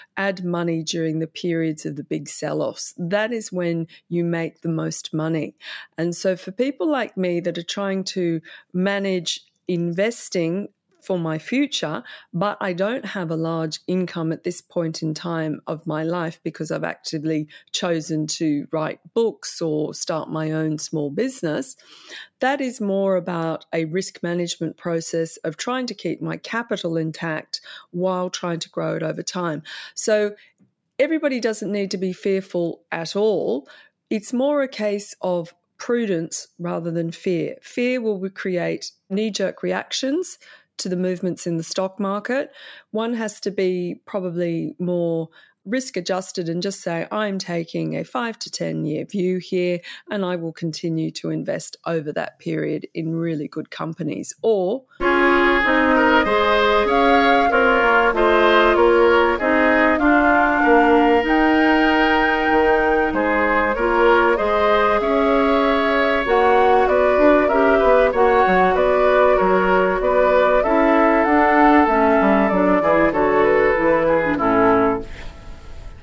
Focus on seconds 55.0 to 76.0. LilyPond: <<
  \new Staff \with { instrumentName = "flute" } { \time 4/4 \tempo 4 = 96 cis''4 dis''2 f''4 | cis''4 dis''4 cis''4 dis''4 | f''2 g''2~ | g''4 c''4 cis''4 dis''4 |
e''2 fis''4 d''4 | e''4 fis''4 d''4 cis''4 | d''4 e''4 fis''4 e''4 | d''4 cis''8 b'4. a'4 | }
  \new Staff \with { instrumentName = "oboe" } { \time 4/4 gis'4. ais'8 c''4 cis''4 | f'4 c''4 ais'4 gis'4 | f'4 ais'2.~ | ais'4 gis'4 ais'4 c''4 |
cis''2. b'4 | ais'8 b'8 cis''4 b'4 ais'4 | b'4 a'2.~ | a'8 gis'8 a'4. gis'8 e'4 | }
  \new Staff \with { instrumentName = "clarinet" } { \time 4/4 f'4 dis'4 gis'2 | ais'4 f'2 dis'4 | d'2 dis'2~ | dis'2 f'4 gis'4~ |
gis'2 fis'2 | g'4 fis'2.~ | fis'4 e'4 d'4 cis'4 | d'8 e'8 fis'4 e'8. d'16 cis'4 | }
  \new Staff \with { instrumentName = "bassoon" } { \time 4/4 cis'4 c'4 gis4 cis'4 | c'8 ais8 a4 ais4 c'4 | d'4 ais4 dis'2 | dis4 gis4 ais4 gis4 |
cis'2 ais4 b8 d'8 | cis'8 b8 ais8 fis8 b4 fis4 | b4 cis'4 d'4 a8 g8 | fis8 e8 d4 e4 a,4 | }
>>